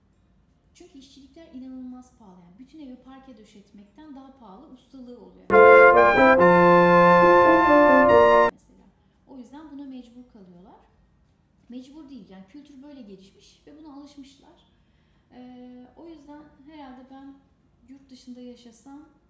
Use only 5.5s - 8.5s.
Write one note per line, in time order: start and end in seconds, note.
5.50 5.92 A3
5.50 6.14 F4
5.50 5.93 C5
5.50 5.95 F5
5.92 6.14 A#3
5.92 6.15 D5
5.92 6.38 G5
6.16 6.37 C4
6.16 6.37 E4
6.16 7.65 C5
6.37 7.21 F3
6.37 8.49 F4
6.37 8.08 A5
7.21 7.43 F4
7.45 7.65 E4
7.65 7.86 D4
7.65 8.49 D5
7.86 8.08 C4
8.08 8.49 A#3
8.08 8.49 A#5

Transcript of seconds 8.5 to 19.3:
mesela. O yüzden buna mecbur kalıyorlar. Mecbur değil yani kültür böyle gelişmiş ve buna alışmışlar. Ee, o yüzden herhalde ben yurt dışında yaşasam